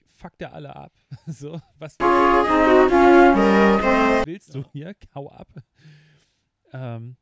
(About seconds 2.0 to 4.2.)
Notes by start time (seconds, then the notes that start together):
2.00 C#4 F4 G#4 C#5
2.42 D#4 D#5
2.48 C4
2.66 F#4
2.89 C#4 F4 F5
3.33 G3 A#4 D#5
3.81 A3 C4 C5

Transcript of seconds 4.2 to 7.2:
willst du Ja. hier? Hau ab. Ähm,